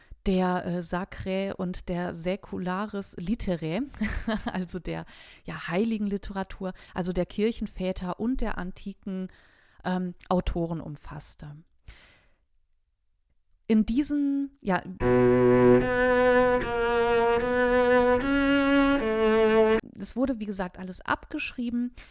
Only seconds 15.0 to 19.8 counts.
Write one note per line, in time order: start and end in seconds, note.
15.01 15.81 B2
15.81 16.61 B3
16.62 17.40 A#3
17.40 18.20 B3
18.21 18.99 C#4
18.99 19.79 A3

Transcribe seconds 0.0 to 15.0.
der äh, Sacrae und der Säcularis Literae, also der ja, heiligen Literatur, also der Kirchenväter und der antiken ähm, Autoren umfasste. In diesen, ja,